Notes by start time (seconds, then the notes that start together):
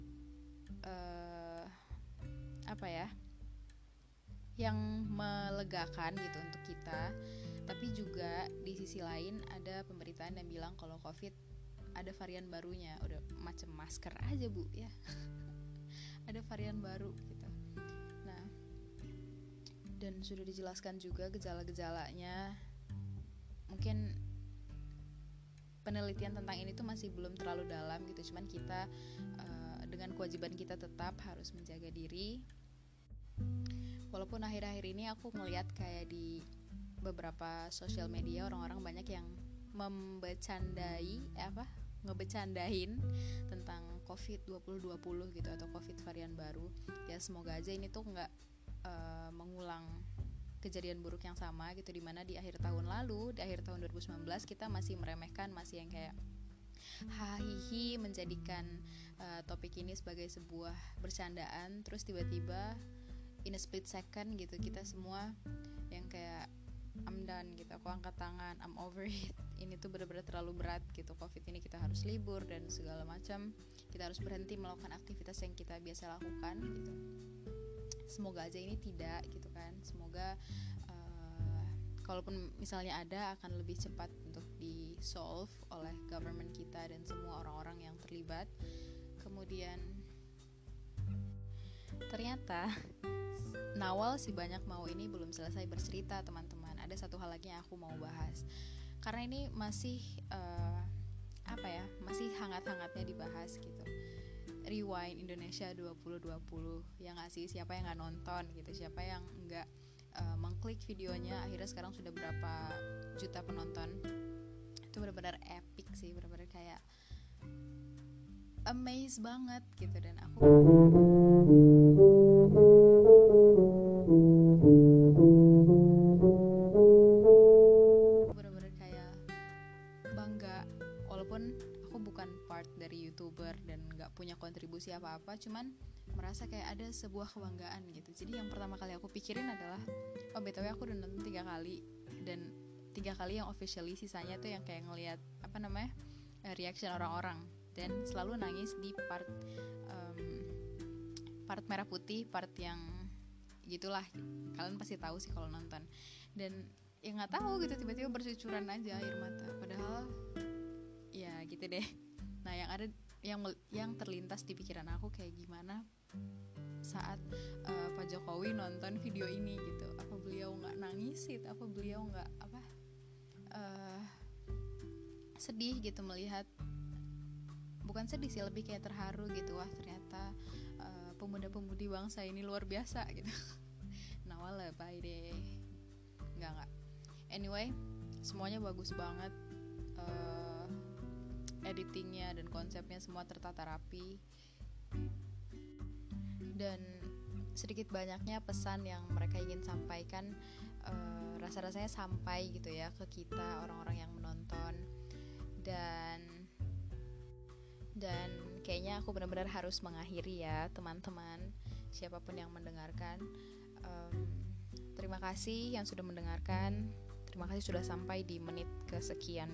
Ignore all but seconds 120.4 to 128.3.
120.41 D3
120.64 E3
120.93 F3
121.46 D3
121.96 G3
122.54 G#3
123.04 A3
123.28 G#3
123.54 F#3
124.07 E3
124.62 D3
125.17 E3
125.67 F3
126.20 F#3
126.73 G#3
127.23 A3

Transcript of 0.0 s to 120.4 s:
uh, apa ya yang melegakan gitu untuk kita tapi juga di sisi lain ada pemberitaan yang bilang kalau covid ada varian barunya. Udah macam masker aja bu ya. Ada varian baru gitu. Dan sudah dijelaskan juga gejala-gejalanya. Mungkin penelitian tentang ini tuh masih belum terlalu dalam gitu. Cuman kita uh, dengan kewajiban kita tetap harus menjaga diri. Walaupun akhir-akhir ini aku ngeliat kayak di beberapa sosial media orang-orang banyak yang membecandai eh, apa ngebecandain tentang covid 2020 gitu atau covid varian baru. Ya semoga aja ini tuh nggak uh, mengulang kejadian buruk yang sama gitu di mana di akhir tahun lalu di akhir tahun 2019 kita masih meremehkan masih yang kayak hahihi menjadikan uh, topik ini sebagai sebuah bercandaan terus tiba-tiba in a split second gitu kita semua yang kayak I'm done gitu aku angkat tangan I'm over it. Ini tuh benar-benar terlalu berat gitu covid ini kita harus libur dan segala macam. Kita harus berhenti melakukan aktivitas yang kita biasa lakukan gitu. Semoga aja ini tidak gitu kan. Semoga uh, kalaupun misalnya ada akan lebih cepat untuk di solve oleh government kita dan semua orang-orang yang terlibat. Kemudian ternyata Nawal si banyak mau ini belum selesai bercerita teman-teman ada satu hal lagi yang aku mau bahas. Karena ini masih uh, apa ya masih hangat-hangatnya dibahas gitu. Rewind Indonesia 2020 yang ngasih siapa yang nggak nonton gitu? Siapa yang nggak uh, mengklik videonya? Akhirnya sekarang sudah berapa juta penonton? Itu benar-benar epic sih benar-benar kayak amaze banget gitu. Dan aku